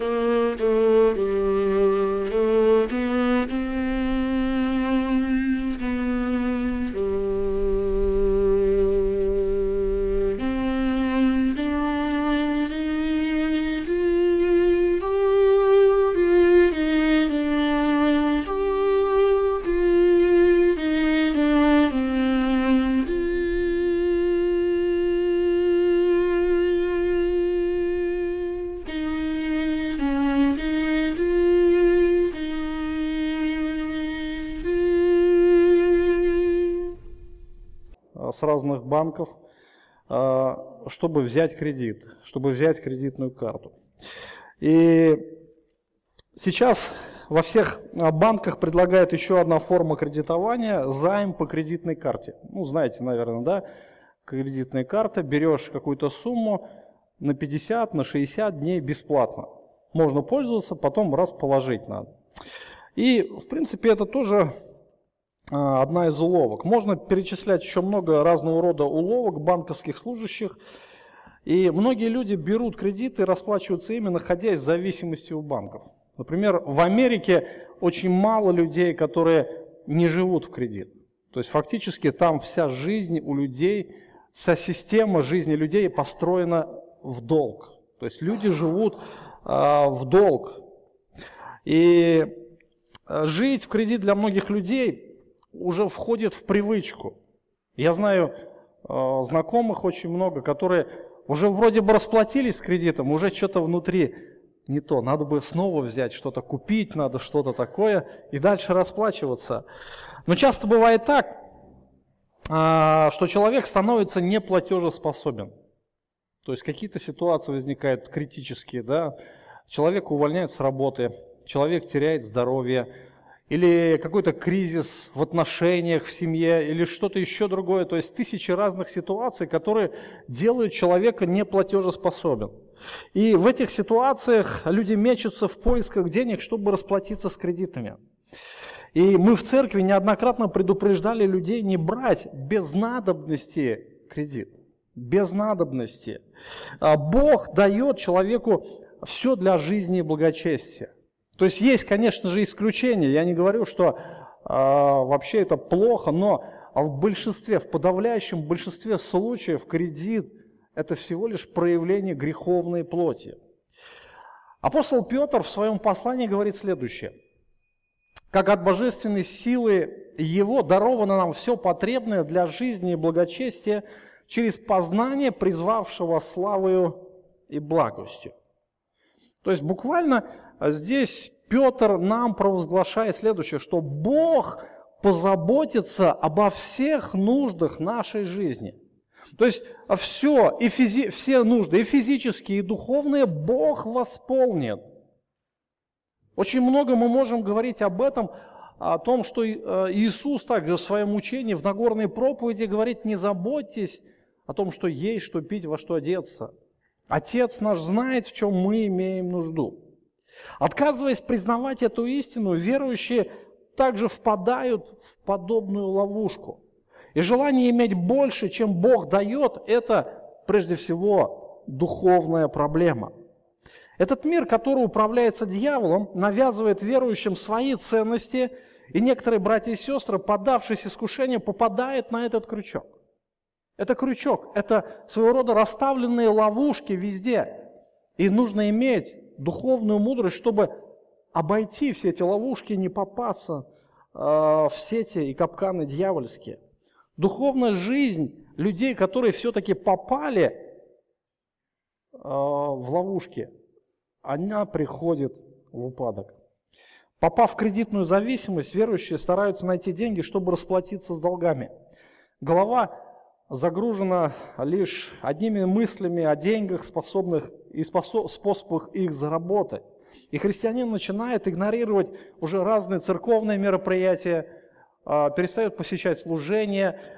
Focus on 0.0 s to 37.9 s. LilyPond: \new Staff \with { instrumentName = "viola" } { \time 4/4 \tempo 4 = 52 ais8 a8 g4 a8 b8 c'4~ | c'4 b4 g2~ | g4 c'4 d'4 dis'4 | f'4 g'4 f'8 dis'8 d'4 |
g'4 f'4 dis'8 d'8 c'4 | f'1~ | f'4 dis'4 cis'8 dis'8 f'4 | dis'2 f'2 | }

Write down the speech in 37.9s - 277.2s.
с разных банков, чтобы взять кредит, чтобы взять кредитную карту. И Сейчас во всех а, банках предлагают еще одна форма кредитования– займ по кредитной карте. Ну, знаете, наверное, да? Кредитная карта, берешь какую-то сумму на 50, на 60 дней бесплатно. Можно пользоваться, потом раз положить надо. И, в принципе, это тоже а, одна из уловок. Можно перечислять еще много разного рода уловок банковских служащих. И многие люди берут кредиты и расплачиваются ими, находясь в зависимости у банков. Например, в Америке очень мало людей, которые не живут в кредит. То есть фактически там вся жизнь у людей, вся система жизни людей построена в долг. То есть люди живут э, в долг. И а, жить в кредит для многих людей уже входит в привычку. Я знаю э, знакомых очень много, которые уже вроде бы расплатились с кредитом, уже что-то внутри не то. Надо бы снова взять что-то, купить надо что-то такое и дальше расплачиваться. Но часто бывает так, а, что человек становится неплатежеспособен. То есть какие-то ситуации возникают критические, да, человек увольняют с работы, человек теряет здоровье, или какой-то кризис в отношениях в семье, или что-то еще другое. То есть тысячи разных ситуаций, которые делают человека неплатежеспособен. И в этих ситуациях люди мечутся в поисках денег, чтобы расплатиться с кредитами. И мы в церкви неоднократно предупреждали людей не брать без надобности кредит. Без надобности. А Бог дает человеку все для жизни и благочестия. То есть есть, конечно же, исключения. Я не говорю, что а, вообще это плохо, но в большинстве, в подавляющем большинстве случаев кредит– это всего лишь проявление греховной плоти. Апостол Петр в своем послании говорит следующее. «Как от божественной силы Его даровано нам все потребное для жизни и благочестия через познание призвавшего славою и благостью». То есть буквально здесь Петр нам провозглашает следующее, что Бог позаботится обо всех нуждах нашей жизни– то есть все, и физи, все нужды, и физические, и духовные, Бог восполнит. Очень много мы можем говорить об этом, о том, что э, Иисус также в своем учении, в Нагорной проповеди говорит, не заботьтесь о том, что есть, что пить, во что одеться. Отец наш знает, в чем мы имеем нужду. Отказываясь признавать эту истину, верующие также впадают в подобную ловушку. И желание иметь больше, чем Бог дает, это прежде всего духовная проблема. Этот мир, который управляется дьяволом, навязывает верующим свои ценности, и некоторые братья и сестры, подавшись искушению, попадают на этот крючок. Это крючок, это своего рода расставленные ловушки везде. И нужно иметь духовную мудрость, чтобы обойти все эти ловушки, не попасться э, в сети и капканы дьявольские. Духовная жизнь людей, которые все-таки попали э, в ловушки, она приходит в упадок. Попав в кредитную зависимость, верующие стараются найти деньги, чтобы расплатиться с долгами. Голова загружена лишь одними мыслями о деньгах, способных и способах их заработать. И христианин начинает игнорировать уже разные церковные мероприятия, перестает посещать служение,